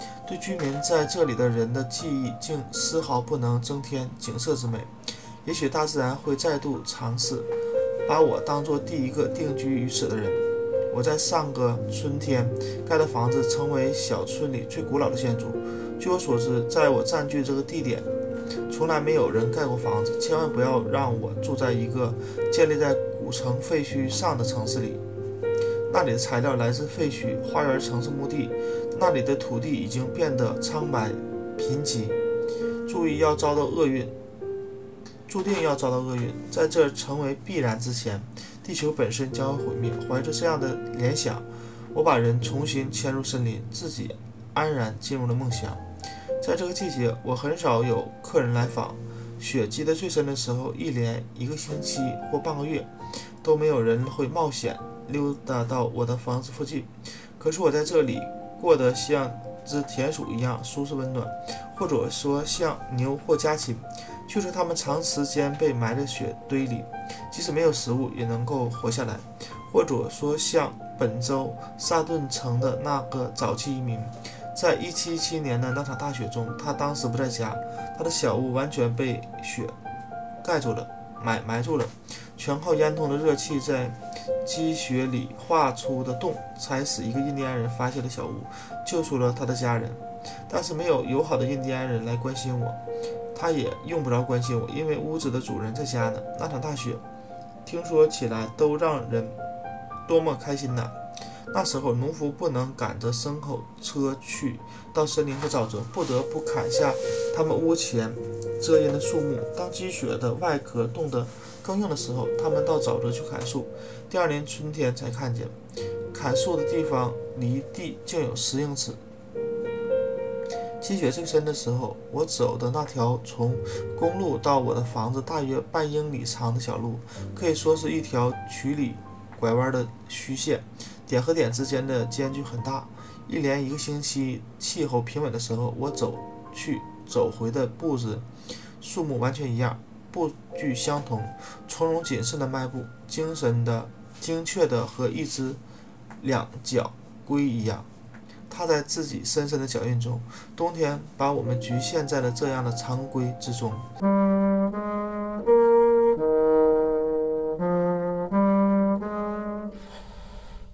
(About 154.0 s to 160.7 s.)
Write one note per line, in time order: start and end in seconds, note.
154.00 154.70 G3
154.70 155.42 G#3
155.45 156.15 A#3
156.15 157.58 D#3
157.58 158.29 F3
158.30 158.99 G3
158.99 159.70 G#3